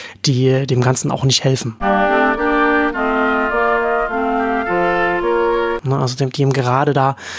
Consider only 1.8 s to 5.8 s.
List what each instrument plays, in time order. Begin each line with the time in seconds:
1.80 bassoon G3, clarinet A#3, oboe D4, flute G4
2.07 bassoon A3, clarinet C4
2.34 bassoon A#3, clarinet D4, oboe G4, flute D5
2.92 bassoon A3, clarinet C4, oboe F4, flute D#5
3.50 bassoon A#3, clarinet A#3, flute D5
3.81 flute D#5
4.08 bassoon A3, clarinet C4, flute F5
4.38 oboe G4
4.65 bassoon F3, clarinet F4, oboe A4
5.21 bassoon A#3, oboe A#4, flute C#5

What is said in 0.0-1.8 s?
die dem Ganzen auch nicht helfen.